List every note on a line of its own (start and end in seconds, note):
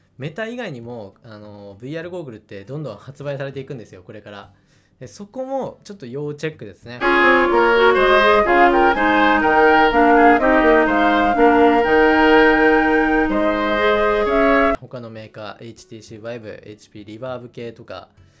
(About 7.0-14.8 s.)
7.00 7.22 C#4
7.00 7.74 F4
7.00 7.48 G#4
7.00 7.97 C#5
7.22 7.46 C4
7.51 7.95 A#3
7.51 7.94 A#4
7.74 8.21 F#4
7.94 8.44 G#3
7.94 8.42 C5
7.94 8.46 D#5
8.21 8.44 G#4
8.44 8.93 C#3
8.44 8.93 F4
8.44 8.69 G#4
8.44 8.71 F5
8.72 8.95 A#4
8.72 8.93 G5
8.93 9.43 G#3
8.93 9.91 D#4
8.93 9.41 C5
8.93 9.41 G#5
9.41 9.91 D#3
9.41 10.13 A#4
9.41 9.90 G5
9.91 10.38 A#3
9.91 10.39 D4
9.91 10.39 F5
10.15 10.40 G#4
10.38 10.61 C4
10.38 11.32 D#4
10.38 10.86 G4
10.38 10.87 D#5
10.61 10.85 A#3
10.86 11.34 G#3
10.86 11.35 C5
10.86 11.84 F5
11.32 11.84 A#3
11.32 11.81 D4
11.32 13.29 A#4
11.84 13.28 D#3
11.84 13.77 D#4
11.84 13.29 G5
13.28 14.25 G#3
13.28 14.25 C5
13.28 14.26 D#5
13.77 14.74 G#4
14.25 14.73 C#4
14.25 14.73 C#5
14.25 14.75 E5